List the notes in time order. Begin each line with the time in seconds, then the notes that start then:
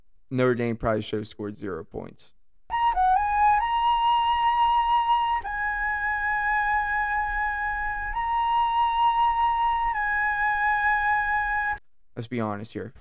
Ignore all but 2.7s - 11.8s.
2.70 A#5
2.94 F#5
3.15 G#5
3.59 A#5
5.43 G#5
8.13 A#5
9.93 G#5